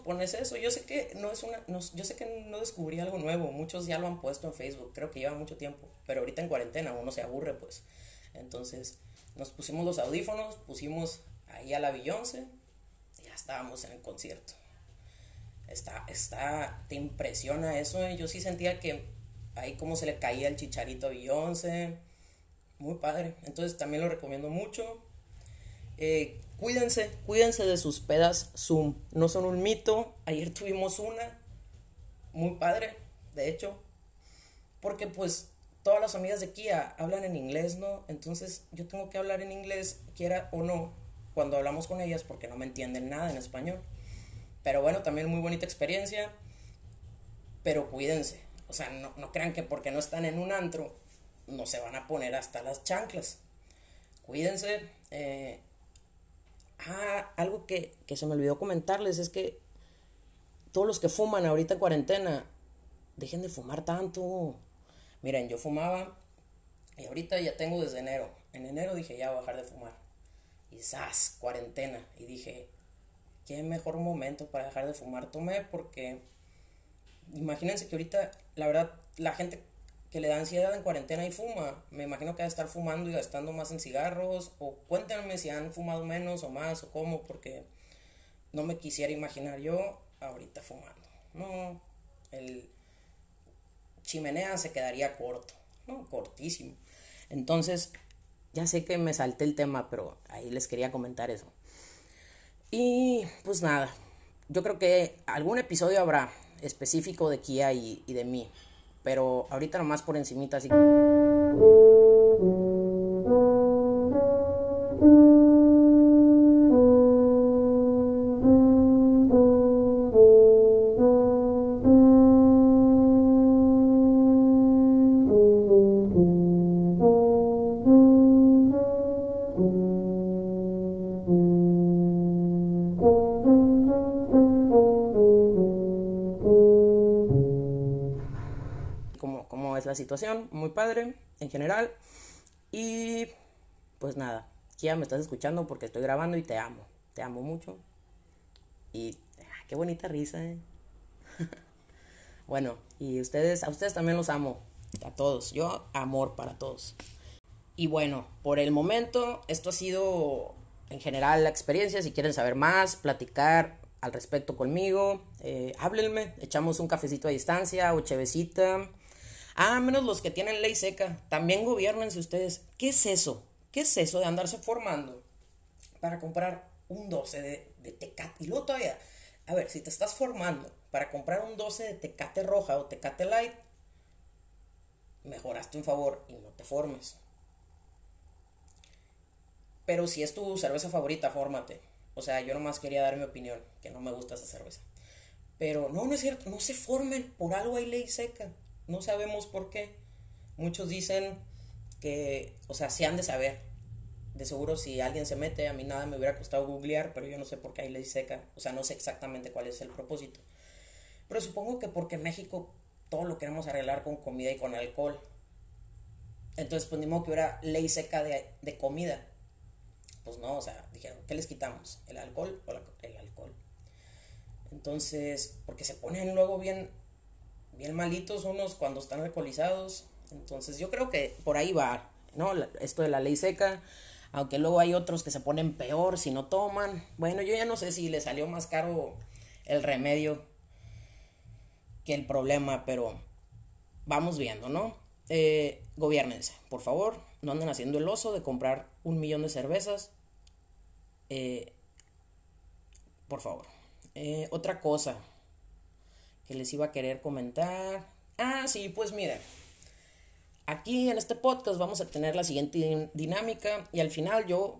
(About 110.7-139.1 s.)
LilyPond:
\new Staff \with { instrumentName = "tuba" } { \time 4/4 \tempo 4 = 70 d'4 a4 fis4 b4 | cis'4 d'2 b4~ | b4 c'4 b4 a4 | b4 c'2.~ |
c'4 gis8 g8 f4 ais4 | c'4 cis'4 fis2 | f2 ais8 c'8 cis'8 c'8 | ais8 gis8 fis4 gis4 cis4 | }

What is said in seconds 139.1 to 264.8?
como, como es la situación. Muy padre en general. Y pues nada, Kia me estás escuchando porque estoy grabando y te amo. Te amo mucho. Y ah, qué bonita risa, ¿eh? bueno, y ustedes, a ustedes también los amo. A todos. Yo amor para todos. Y bueno, por el momento esto ha sido en general la experiencia. Si quieren saber más, platicar al respecto conmigo, eh, háblenme, echamos un cafecito a distancia o chevecita. Ah, menos los que tienen ley seca. También gobiernense ustedes. ¿Qué es eso? ¿Qué es eso de andarse formando para comprar un 12 de, de Tecate? Y luego todavía, a ver, si te estás formando para comprar un 12 de Tecate roja o Tecate light, mejoraste un favor y no te formes. Pero si es tu cerveza favorita, fórmate. O sea, yo nomás quería dar mi opinión, que no me gusta esa cerveza. Pero no, no es cierto, no se formen, por algo hay ley seca. No sabemos por qué. Muchos dicen que, o sea, sí han de saber. De seguro si alguien se mete, a mí nada me hubiera costado googlear, pero yo no sé por qué hay ley seca. O sea, no sé exactamente cuál es el propósito. Pero supongo que porque en México todo lo queremos arreglar con comida y con alcohol. Entonces, pues ni modo que hubiera ley seca de, de comida pues no, o sea, dijeron, ¿qué les quitamos? ¿El alcohol o el alcohol? Entonces, porque se ponen luego bien, bien malitos unos cuando están alcoholizados. Entonces, yo creo que por ahí va, ¿no? Esto de la ley seca. Aunque luego hay otros que se ponen peor si no toman. Bueno, yo ya no sé si le salió más caro el remedio que el problema, pero vamos viendo, ¿no? Eh, gobiernense, por favor, no anden haciendo el oso de comprar un millón de cervezas eh, por favor. Eh, otra cosa que les iba a querer comentar. Ah, sí, pues miren. Aquí en este podcast vamos a tener la siguiente dinámica y al final yo